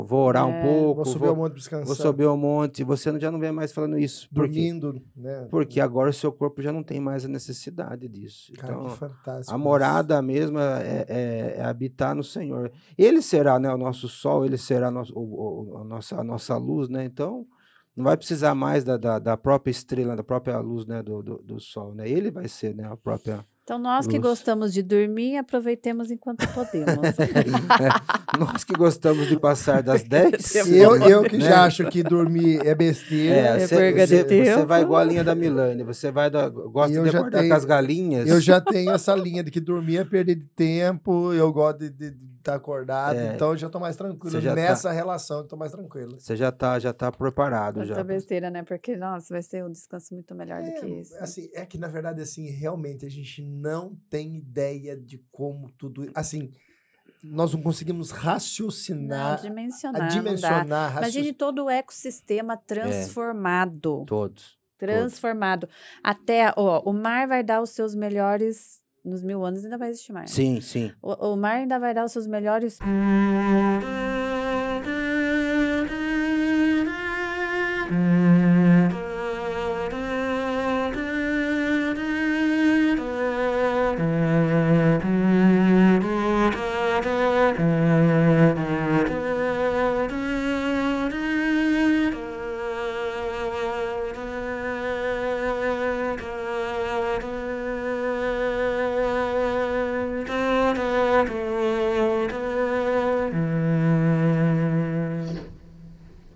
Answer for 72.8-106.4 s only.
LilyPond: \new Staff \with { instrumentName = "cello" } { \time 4/4 \tempo 4 = 59 g4 c'4 d'4 dis'4 | f'4 f4 ais4 c'4 | d'4 dis'4 b4 e4 | fis4 gis8 ais8 b8 e4 dis8 |
b4 cis'4 dis'4 ais4~ | ais4 b2 ais4 | b2. c'8 b8 | a4 b4 e2 | }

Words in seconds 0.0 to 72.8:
vou orar um É. pouco, Vou subir vou, ao monte descansar. vou subir ao monte. Você não- já não vê mais falando isso. Por dormindo, né? Porque agora o seu corpo já não tem mais a necessidade disso. Cara, Então, que fantástico. a morada mesma é, é- é habitar no Senhor. Ele será né, o nosso sol, ele será nosso, o- o- a, nossa, a nossa luz, né? Então, não vai precisar mais da, da, da própria estrela, da própria luz né, do, do, do sol, né? Ele vai ser né, a própria... Então, nós que Luz. gostamos de dormir, aproveitemos enquanto podemos. Nós que gostamos de passar das 10. Eu, eu que né? já acho que dormir é besteira. É, É você, perda de você- vai igual a linha da Milane, você vai da, gosta eu de acordar tenho- com as galinhas. Eu já tenho essa linha de que dormir é perder de tempo, eu gosto de estar acordado, É. então eu já tô mais tranquilo. Já tá- Nessa relação, eu tô mais tranquilo. Você já tá, já tá preparado já. Muita besteira, né? Porque, nossa, vai ser um descanso muito melhor do que É, esse. assim, é que na verdade, assim, realmente a gente não tem ideia de como tudo. Assim, nós não conseguimos Não, raciocinar, dimensionar, a não dá. dimensionar, Imagine raciocinar. todo o ecossistema transformado. Todos. Transformado. Até, ó, o mar vai dar os seus melhores. Nos mil anos ainda vai existir mar. Sim, sim. O, o mar ainda vai dar os seus melhores